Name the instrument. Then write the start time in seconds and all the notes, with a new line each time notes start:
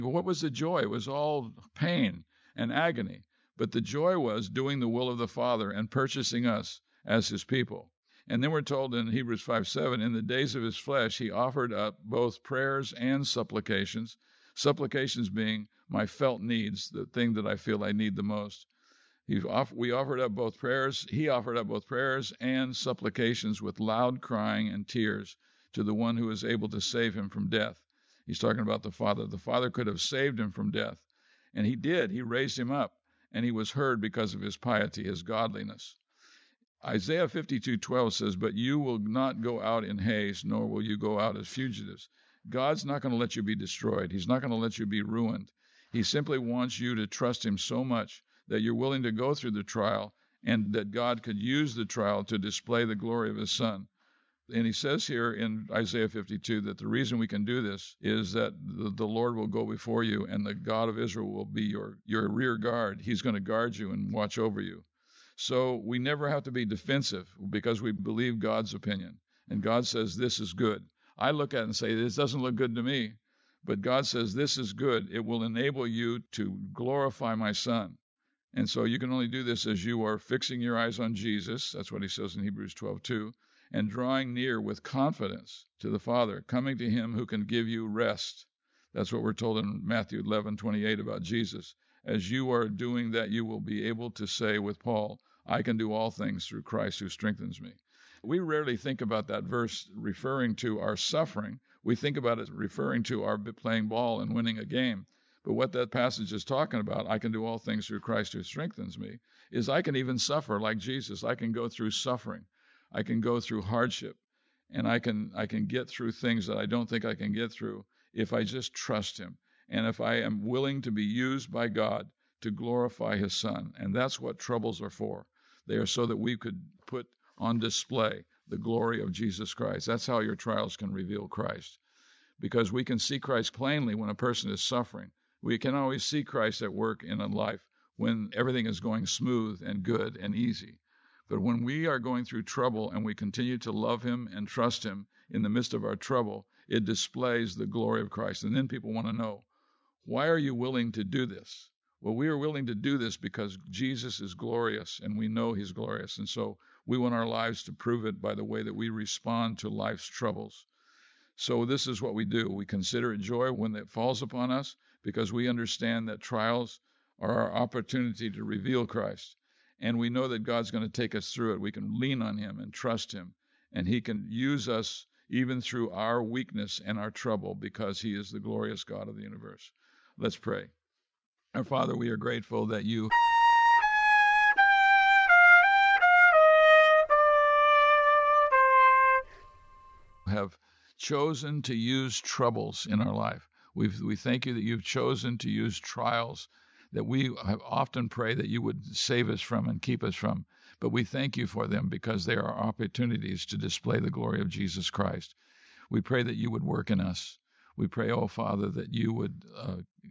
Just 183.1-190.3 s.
trumpet
183.10 A#5
183.81 G#5
184.56 G5
185.28 F5
185.63 G5
186.00 F5
186.32 D#5
187.09 D5
188.51 C5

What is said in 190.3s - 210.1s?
have chosen to use troubles in our life. we we thank you that you've chosen to use trials that we have often pray that you would save us from and keep us from. But we thank you for them because they are opportunities to display the glory of Jesus Christ. We pray that you would work in us. We pray, oh Father, that you would, uh,